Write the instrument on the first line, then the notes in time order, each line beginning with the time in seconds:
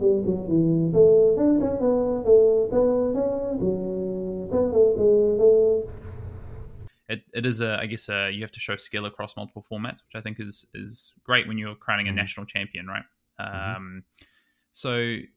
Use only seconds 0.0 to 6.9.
tuba
0.00 G3
0.25 F#3
0.47 E3
0.93 A3
1.36 D4
1.60 C#4
1.80 B3
2.24 A3
2.71 B3
3.14 C#4
3.60 F#3
4.51 B3
4.72 A3
4.97 G#3
5.38 A3